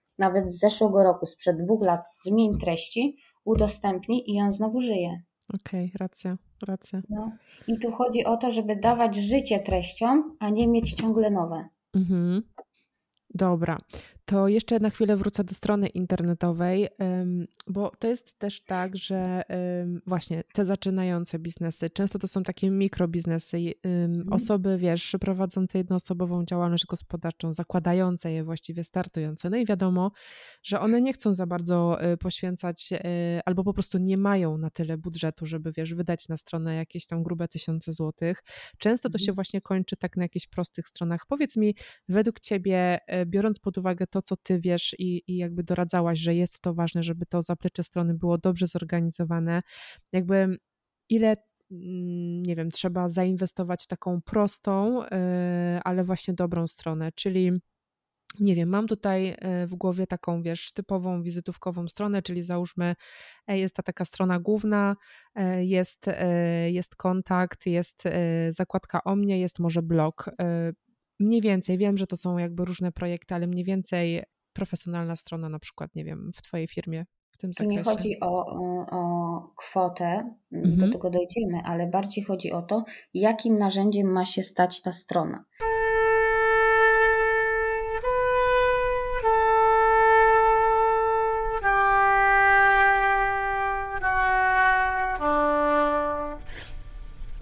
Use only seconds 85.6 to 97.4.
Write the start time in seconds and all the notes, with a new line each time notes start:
85.60 A4
88.03 B4
89.23 A4
91.61 G4
94.00 F#4
95.18 D4